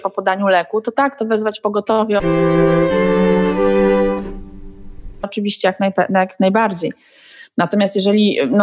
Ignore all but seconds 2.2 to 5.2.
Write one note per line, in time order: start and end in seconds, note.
2.20 2.89 E3
2.20 2.89 E4
2.20 2.87 G4
2.20 3.53 C5
2.89 3.56 F#3
2.89 4.23 D4
2.89 3.55 A4
3.53 4.23 G3
3.53 4.23 G4
3.53 4.21 B4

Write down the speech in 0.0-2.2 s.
po podaniu leku, to tak, to wezwać pogotowie